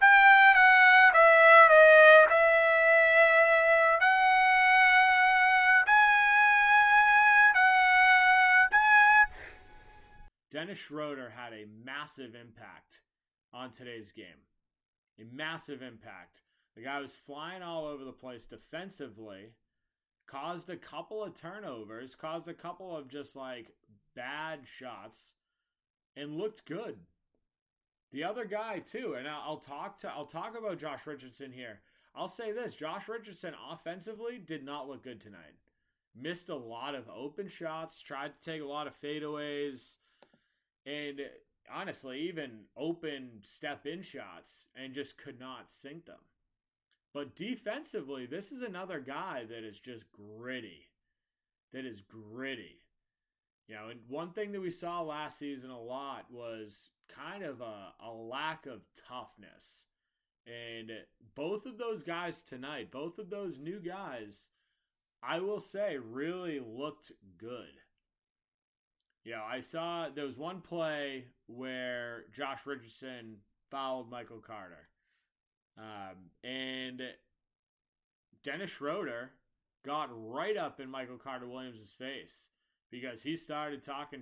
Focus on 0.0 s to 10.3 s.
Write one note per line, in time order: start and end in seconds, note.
0.00 0.54 G5
0.54 1.11 F#5
1.13 1.69 E5
1.69 2.26 D#5
2.29 4.00 E5
4.00 5.85 F#5
5.86 7.54 G#5
7.54 8.68 F#5
8.71 9.28 G#5